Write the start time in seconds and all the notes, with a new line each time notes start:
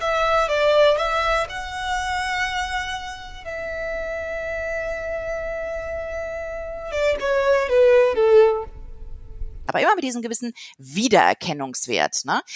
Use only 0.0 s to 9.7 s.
0.00 E5
0.48 D5
0.97 E5
1.49 F#5
3.44 E5
6.92 D5
7.20 C#5
7.69 B4
8.14 A4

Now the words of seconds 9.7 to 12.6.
Aber immer mit diesem gewissen Wiedererkennungswert, ne?